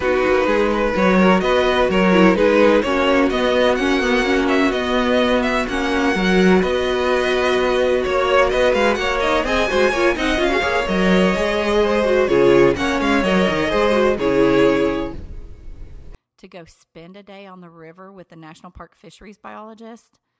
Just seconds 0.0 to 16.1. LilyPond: <<
  \new Staff \with { instrumentName = "violin" } { \time 4/4 \tempo 4 = 127 b'2 cis''4 dis''4 | cis''4 b'4 cis''4 dis''4 | fis''4. e''8 dis''4. e''8 | fis''2 dis''2~ |
dis''4 cis''4 dis''8 f''8 fis''8 dis''8 | gis''4. fis''8 f''4 dis''4~ | dis''2 cis''4 fis''8 f''8 | dis''2 cis''2 | }
  \new Staff \with { instrumentName = "violin" } { \time 4/4 fis'4 gis'8 b'4 ais'8 b'4 | ais'4 gis'4 fis'2~ | fis'1~ | fis'4 ais'4 b'2~ |
b'4 cis''4 b'4 cis''4 | dis''8 c''8 cis''8 dis''8. gis'16 cis''4.~ | cis''4 c''4 gis'4 cis''4~ | cis''4 c''4 gis'2 | }
  \new Staff \with { instrumentName = "viola" } { \time 4/4 dis'2 fis'2~ | fis'8 e'8 dis'4 cis'4 b4 | cis'8 b8 cis'4 b2 | cis'4 fis'2.~ |
fis'2.~ fis'8 dis'8 | gis'8 fis'8 f'8 dis'8 f'16 fis'16 gis'8 ais'4 | gis'4. fis'8 f'4 cis'4 | ais'4 gis'8 fis'8 e'2 | }
  \new Staff \with { instrumentName = "cello" } { \time 4/4 b8 ais8 gis4 fis4 b4 | fis4 gis4 ais4 b4 | ais2 b2 | ais4 fis4 b2~ |
b4 ais4 b8 gis8 ais4 | c'8 gis8 ais8 c'8 cis'8 ais8 fis4 | gis2 cis4 ais8 gis8 | fis8 dis8 gis4 cis2 | }
>>